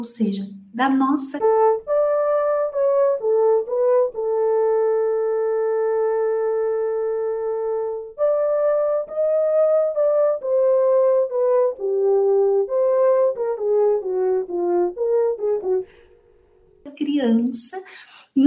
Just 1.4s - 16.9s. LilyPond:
\new Staff \with { instrumentName = "horn" } { \time 4/4 \tempo 4 = 133 a'4 d''2 cis''4 | a'4 b'4 a'2~ | a'1~ | a'2. d''4~ |
d''4 dis''2 d''4 | c''2 b'4 g'4~ | g'4 c''4. ais'8 gis'4 | fis'4 f'4 ais'4 gis'8 fis'8 | }